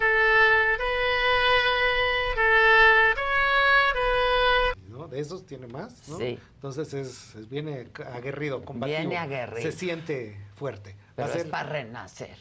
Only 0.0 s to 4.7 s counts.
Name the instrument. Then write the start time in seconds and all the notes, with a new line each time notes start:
oboe
0.00 A4
0.79 B4
2.36 A4
3.16 C#5
3.94 B4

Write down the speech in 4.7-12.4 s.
¿no? De esos tiene más, ¿no? Sí. Entonces es, es- viene aguerrido, combativo. Viene aguerrido. Se siente fuerte. Va a Pero es ser- para renacer.